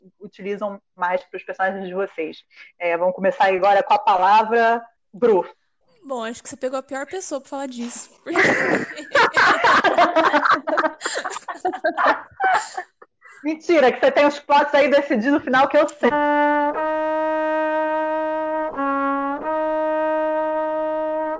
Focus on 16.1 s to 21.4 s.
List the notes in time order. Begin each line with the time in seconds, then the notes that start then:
16.10 D4
16.74 D#4
18.75 C#4
19.41 D#4